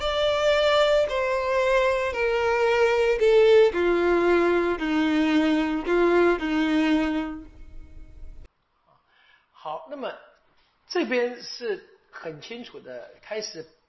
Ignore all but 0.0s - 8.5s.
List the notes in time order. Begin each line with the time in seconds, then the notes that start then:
0.00 D5
1.09 C5
2.12 A#4
3.19 A4
3.73 F4
4.78 D#4
5.86 F4
6.39 D#4